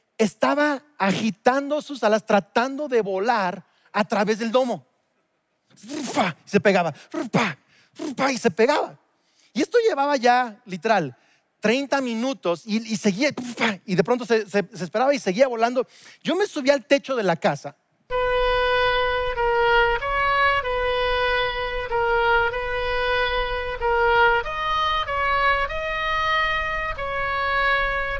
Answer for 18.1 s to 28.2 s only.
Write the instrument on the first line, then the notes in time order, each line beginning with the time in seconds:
oboe
18.10 B4
19.35 A#4
20.00 C#5
20.63 B4
21.90 A#4
22.51 B4
23.80 A#4
24.44 D#5
25.06 C#5
25.68 D#5
26.97 C#5